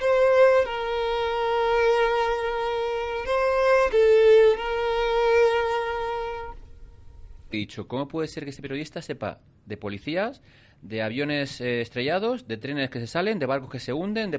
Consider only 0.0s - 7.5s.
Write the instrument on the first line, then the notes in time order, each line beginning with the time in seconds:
violin
0.00 C5
0.65 A#4
3.25 C5
3.91 A4
4.57 A#4